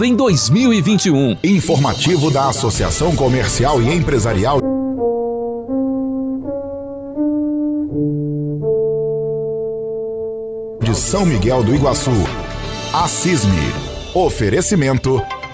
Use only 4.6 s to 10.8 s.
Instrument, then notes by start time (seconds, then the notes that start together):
tuba
4.60 C4
4.97 A#3
5.67 C4
6.44 C#4
7.15 D4
7.91 D3
8.60 A3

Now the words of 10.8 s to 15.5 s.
de São Miguel do Iguaçu. A CISME. Oferecimento.